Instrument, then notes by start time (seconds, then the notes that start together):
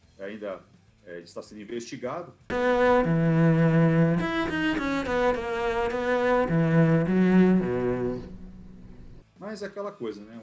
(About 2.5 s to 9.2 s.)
cello
2.50 B3
3.05 E3
4.20 E4
4.49 D#4
4.78 C#4
5.06 B3
5.34 A#3
5.91 B3
6.48 E3
7.06 F#3
7.60 B2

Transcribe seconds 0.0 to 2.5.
ainda é, está sendo investigado,